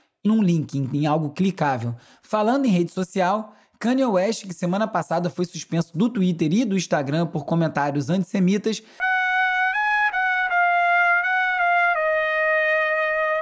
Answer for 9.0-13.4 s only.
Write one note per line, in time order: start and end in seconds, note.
9.00 9.73 F#5
9.73 10.10 G#5
10.12 10.49 F#5
10.49 11.23 F5
11.23 11.59 F#5
11.59 11.95 F5
11.95 13.41 D#5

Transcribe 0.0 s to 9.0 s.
num link, em algo clicável. Falando em rede social, Kanye West, que semana passada foi suspenso do Twitter e do Instagram por comentários antissemitas,